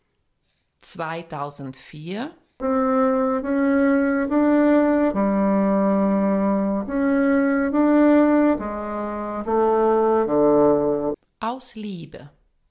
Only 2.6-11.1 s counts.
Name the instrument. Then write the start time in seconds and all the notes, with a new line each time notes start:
bassoon
2.60 C4
3.42 C#4
4.29 D4
5.14 G3
6.86 C#4
7.71 D4
8.58 G#3
9.45 A3
10.26 D3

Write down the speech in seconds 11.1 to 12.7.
aus Liebe.